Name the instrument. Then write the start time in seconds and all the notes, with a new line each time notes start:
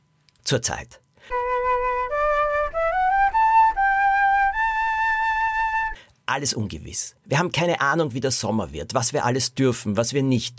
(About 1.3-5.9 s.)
flute
1.30 B4
2.09 D5
2.73 E5
2.91 F#5
3.10 G5
3.32 A5
3.75 G5
4.51 A5